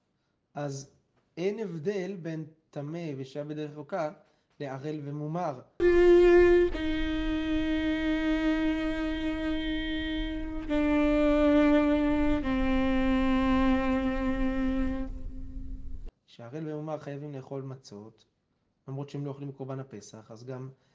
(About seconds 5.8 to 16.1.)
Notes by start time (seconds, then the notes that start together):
5.80 F4
6.73 D#4
10.68 D4
12.42 C4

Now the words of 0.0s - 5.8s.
אז אין הבדל בין טמא ושהיה בדרך רחוקה לערל ומומר,